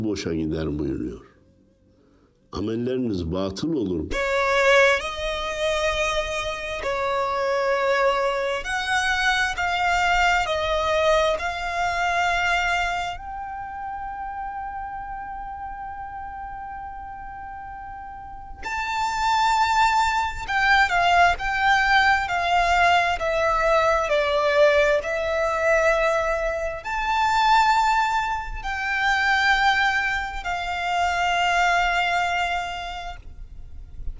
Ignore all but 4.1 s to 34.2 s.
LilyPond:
\new Staff \with { instrumentName = "violin" } { \time 4/4 \tempo 4 = 66 cis''4 dis''2 cis''4~ | cis''4 fis''4 f''4 dis''4 | f''2 g''2~ | g''1 |
a''2 g''8 f''8 g''4 | f''4 e''4 d''4 e''4~ | e''4 a''2 g''4~ | g''4 f''2. | }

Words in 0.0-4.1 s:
boşa gider buyuruyor. Amelleriniz batıl olur